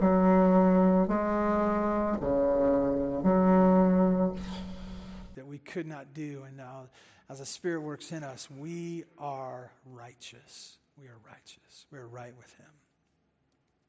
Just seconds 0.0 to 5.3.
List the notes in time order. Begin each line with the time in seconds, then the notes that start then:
0.00 F#3
1.07 G#3
2.20 C#3
3.22 F#3